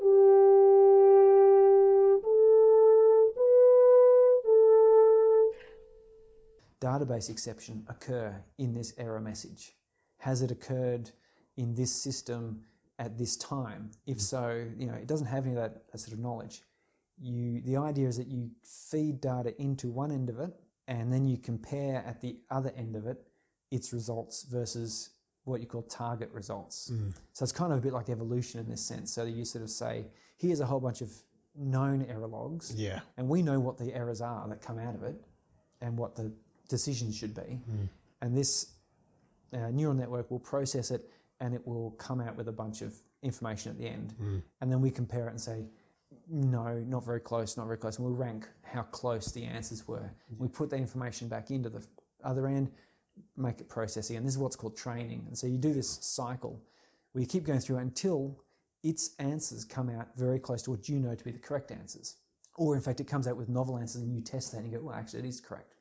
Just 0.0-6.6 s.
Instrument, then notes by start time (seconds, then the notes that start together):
horn
0.00 G4
2.23 A4
3.36 B4
4.44 A4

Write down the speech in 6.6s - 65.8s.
database exception occur in this error message? Has it occurred in this system at this time? If mm. so, you know, it doesn't have any of that, that sort of knowledge. You, the idea is that you feed data into one end of it, and then you compare at the other end of it its results versus what you call target results. Mm. So it's kind of a bit like evolution in this sense. So you sort of say, here's a whole bunch of known error logs, Yeah. and we know what the errors are that come out of it and what the decisions should be. Hmm. And this uh, neural network will process it and it will come out with a bunch of information at the end. Hmm. And then we compare it and say, no, not very close, not very close. And we'll rank how close the answers were. Hmm. We put that information back into the other end, make it processing. And this is what's called training. And so you do this cycle where you keep going through until its answers come out very close to what you know to be the correct answers. Or in fact, it comes out with novel answers and you test that and you go, well, actually, it is correct.